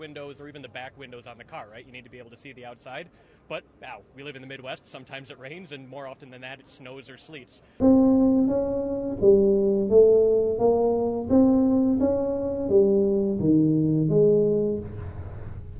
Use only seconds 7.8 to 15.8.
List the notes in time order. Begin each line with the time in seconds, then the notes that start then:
7.80 C4
8.47 C#4
9.21 G3
9.89 A3
10.58 A#3
11.29 C4
12.00 C#4
12.69 G3
13.39 D#3
14.09 G#3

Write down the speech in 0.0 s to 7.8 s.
windows or even the back windows on the car. Right, you need to be able to see the outside. But wow, we live in the Midwest. Sometimes it rains, and more often than that, it snows or sleets.